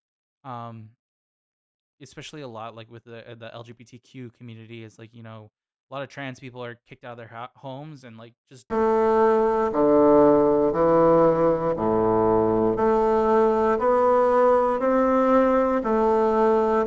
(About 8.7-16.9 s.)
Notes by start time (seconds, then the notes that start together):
8.70 A3
9.72 D3
10.72 E3
11.76 A2
12.76 A3
13.78 B3
14.79 C4
15.83 A3